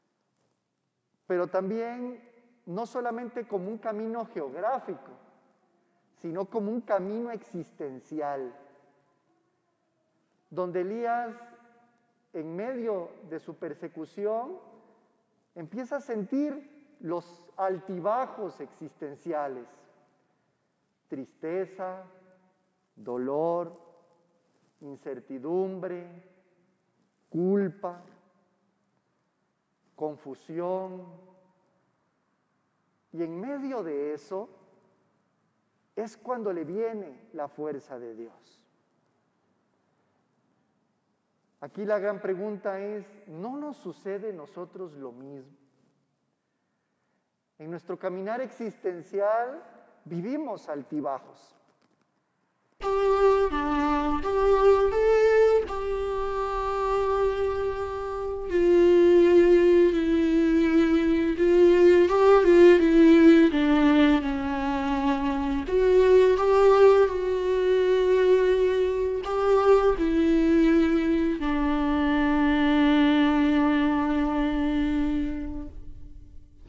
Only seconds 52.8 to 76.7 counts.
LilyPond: \new Staff \with { instrumentName = "viola" } { \time 4/4 \tempo 4 = 84 g'4 d'4 g'4 a'4 | g'1 | f'2 e'2 | f'4 g'8 f'8 e'4 d'4 |
cis'2 fis'4 g'4 | fis'2. g'4 | e'2 d'2~ | d'1 | }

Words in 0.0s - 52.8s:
pero también no solamente como un camino geográfico, sino como un camino existencial, donde Elías, en medio de su persecución, empieza a sentir los altibajos existenciales, tristeza, dolor, incertidumbre, culpa, confusión. Y en medio de eso es cuando le viene la fuerza de Dios. Aquí la gran pregunta es, ¿no nos sucede a nosotros lo mismo? En nuestro caminar existencial vivimos altibajos.